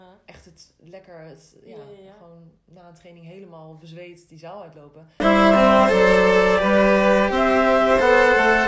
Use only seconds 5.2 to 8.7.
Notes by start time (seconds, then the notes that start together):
5.20 G3 E4 C5 E5
5.54 C4
5.89 F#3 A4 D5
6.58 G3 G4 B4
7.29 C4 C5 E5
7.99 B3 A4 F#5
8.36 A3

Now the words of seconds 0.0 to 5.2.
Echt het lekker, het, ja, Ja, ja, ja. gewoon na een training helemaal bezweet die zaal uitlopen.